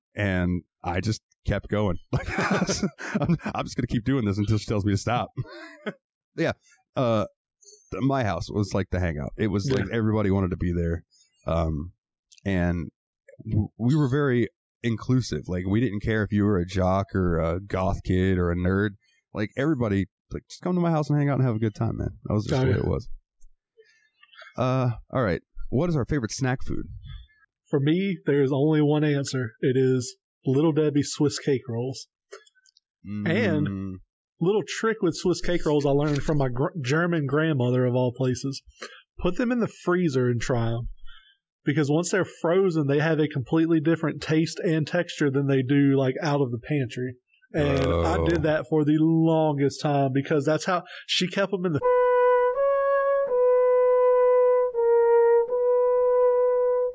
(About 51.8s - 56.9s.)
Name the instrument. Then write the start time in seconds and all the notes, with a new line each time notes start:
horn
51.81 B4
52.54 C#5
53.28 B4
54.74 A#4
55.48 B4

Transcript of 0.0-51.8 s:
and I just kept going. Like, I'm, I'm just going to keep doing this until she tells me to stop. yeah. Uh, my house was like the hangout. It was like everybody wanted to be there. Um, and w- we were very inclusive. Like we didn't care if you were a jock or a goth kid or a nerd. Like everybody, like just come to my house and hang out and have a good time, man. That was just the way yeah. it was. Uh, all right. What is our favorite snack food? For me, there is only one answer. It is Little Debbie Swiss cake rolls. And- Mm, Little trick with Swiss cake rolls I learned from my gr- German grandmother of all places. Put them in the freezer and try them. Because once they're frozen, they have a completely different taste and texture than they do like out of the pantry. And Oh. I did that for the longest time because that's how she kept them in the